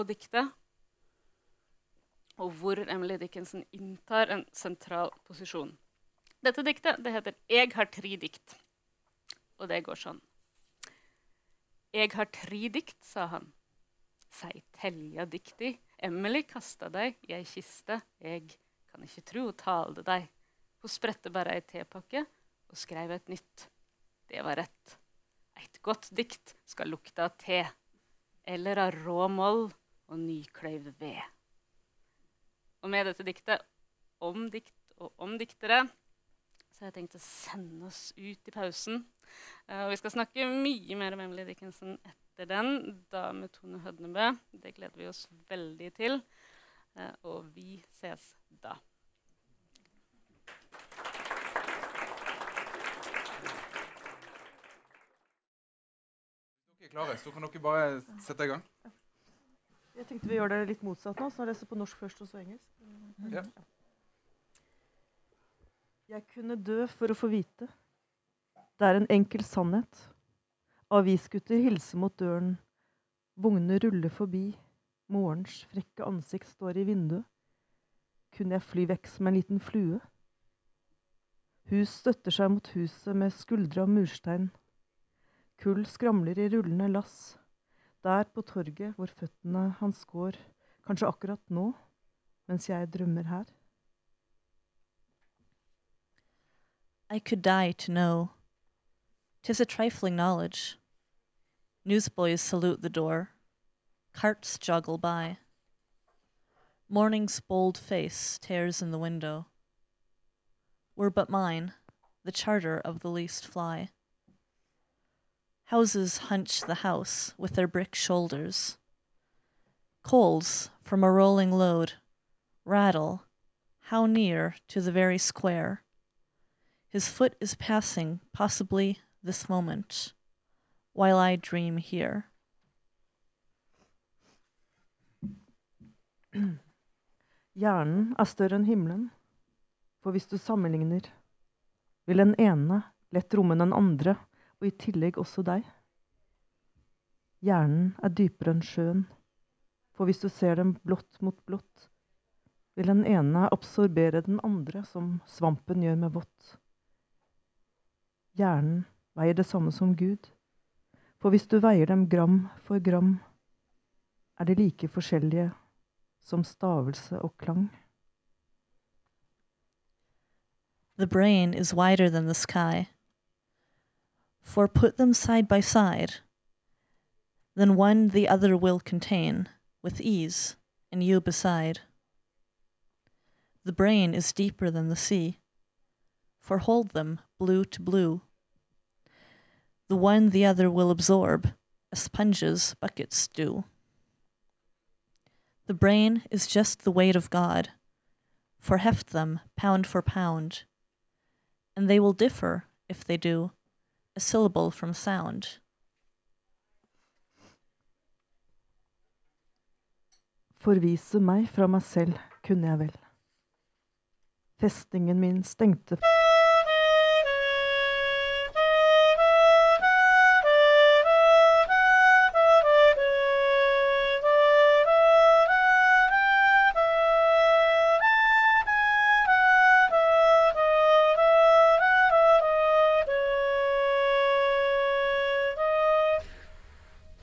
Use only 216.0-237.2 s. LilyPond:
\new Staff \with { instrumentName = "clarinet" } { \time 4/4 \tempo 4 = 95 e''4 dis''4 cis''2 | dis''4 e''4 fis''4 d''4 | e''4 fis''4 e''8 d''8 cis''4~ | cis''4 d''4 e''4 fis''4 |
g''4 e''2 a''4 | gis''4 fis''4 e''4 dis''4 | e''4 fis''8 e''8 dis''4 cis''4~ | cis''2. dis''4 | }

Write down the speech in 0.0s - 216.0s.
dikte og hvor Emily Dickinson inntar en sentral posisjon. Dette diktet det heter 'Eg har tre dikt', og det går sånn. Eg har tre dikt, sa han. Sei telja dikti, Emily kasta dei i ei kiste, eg kan ikkje tru ho talte dei. Ho spredte bare ei tepakke og skreiv et nytt. Det var rett. Eit godt dikt skal lukte av te, eller av rå moll og nykløyvd ved. Og med dette diktet om dikt og om diktere så har jeg tenkt å sende oss ut i pausen. Uh, og vi skal snakke mye mer om Emily Dickinson etter den, da med Tone Hødnebø. Det gleder vi oss veldig til. Uh, og vi ses da. Hvis dere er klare, så kan dere bare sette i gang. Jeg tenkte vi gjør det litt motsatt nå, så jeg leser på norsk først og så engelsk. Ja. Jeg kunne dø for å få vite. Det er en enkel sannhet. Avisgutter hilser mot døren. Vognene ruller forbi. Morens frekke ansikt står i vinduet. Kunne jeg fly vekk som en liten flue? Hus støtter seg mot huset med skuldre av murstein. Kull skramler i rullende lass. Der på torget hvor føttene hans går, kanskje akkurat nå, mens jeg drømmer her. I could die to know. Tis a trifling knowledge. Newsboys salute the door. Carts joggle by. Morning's bold face tears in the window. Were but mine, the charter of the least fly. Houses hunch the house with their brick shoulders. Coals from a rolling load rattle, how near to the very square. His foot is passing, possibly this moment, while I dream here. Hjernen er større enn himmelen, for hvis du sammenligner, vil den ene lett romme den andre og i tillegg også deg. Hjernen er dypere enn sjøen, for hvis du ser dem blått mot blått, vil den ene absorbere den andre som svampen gjør med vått. Hjernen veier det samme som Gud, for hvis du veier dem gram for gram, er de like forskjellige som stavelse og klang. The brain is wider than the sky. For put them side by side, then one the other will contain, with ease, and you beside. The brain is deeper than the sea, for hold them blue to blue. The one the other will absorb, as sponges buckets do. The brain is just the weight of God, for heft them pound for pound, and they will differ if they do a syllable from sound. Forvise meg fra meg selv kunne jeg vel. Festningen min stengte